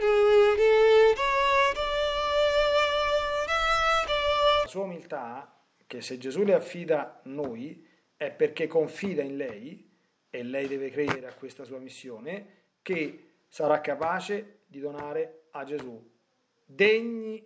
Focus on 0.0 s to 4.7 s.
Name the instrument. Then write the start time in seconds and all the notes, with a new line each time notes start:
violin
0.00 G#4
0.57 A4
1.16 C#5
1.74 D5
3.47 E5
4.07 D5